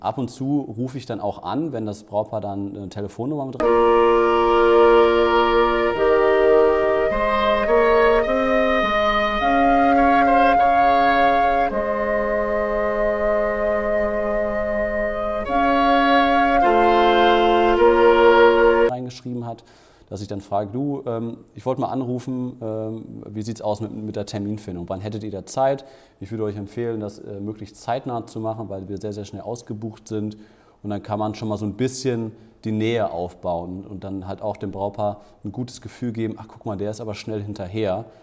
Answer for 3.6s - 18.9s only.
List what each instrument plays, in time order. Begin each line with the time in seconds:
3.60 bassoon A#3, clarinet F4, oboe A#4, flute D5
5.94 bassoon D#3, clarinet G4, flute D#5
7.10 bassoon G#3, clarinet G#4, oboe C5
7.66 bassoon A#3, oboe C#5
8.22 bassoon C4, oboe D#5
8.82 bassoon G#3
9.39 bassoon C#4, flute F5
9.96 oboe C#5
10.26 oboe C5
10.55 bassoon C#3, oboe C#5
11.69 bassoon G#3, oboe C5, flute D#5
15.44 bassoon C#4, oboe C#5, flute F5
16.61 bassoon A3, clarinet F4, oboe C5
17.77 bassoon A#3, oboe A#4, flute C#5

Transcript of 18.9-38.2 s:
reingeschrieben hat dass ich dann frage, du, ähm, ich wollte mal anrufen, ähm, wie sieht es aus mit, mit, der Terminfindung? Wann hättet ihr da Zeit? Ich würde euch empfehlen, das äh, möglichst zeitnah zu machen, weil wir sehr, sehr schnell ausgebucht sind. Und dann kann man schon mal so ein bisschen die Nähe aufbauen und dann halt auch dem Brautpaar ein gutes Gefühl geben, ach guck mal, der ist aber schnell hinterher.